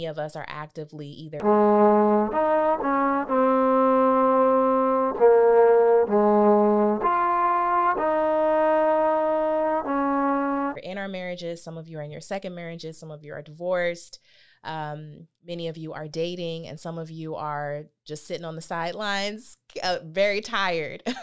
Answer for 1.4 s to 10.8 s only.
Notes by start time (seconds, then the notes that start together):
1.40 G#3
2.31 D#4
2.81 C#4
3.27 C4
5.18 A#3
6.07 G#3
7.02 F4
7.98 D#4
9.84 C#4